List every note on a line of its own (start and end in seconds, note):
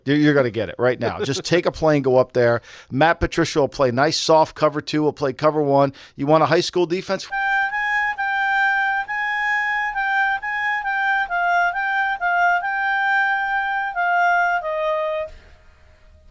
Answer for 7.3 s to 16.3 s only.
7.30 7.70 G5
7.70 8.14 G#5
8.16 9.05 G5
9.07 9.94 G#5
9.94 10.38 G5
10.41 10.83 G#5
10.83 11.27 G5
11.28 11.73 F5
11.73 12.17 G5
12.19 12.61 F5
12.61 13.94 G5
13.94 14.61 F5
14.61 15.27 D#5